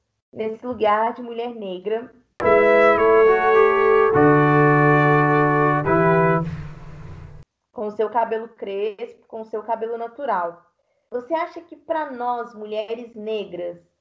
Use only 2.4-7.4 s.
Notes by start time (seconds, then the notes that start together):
2.40 G#3 E4 B4 E5
2.97 A3 A4 C#5
3.27 F#4
3.54 G4
4.13 D3 F#4 D5
5.84 E3 E4 G4 B4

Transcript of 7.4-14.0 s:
com o seu cabelo crespo, com o seu cabelo natural. Você acha que para nós, mulheres negras,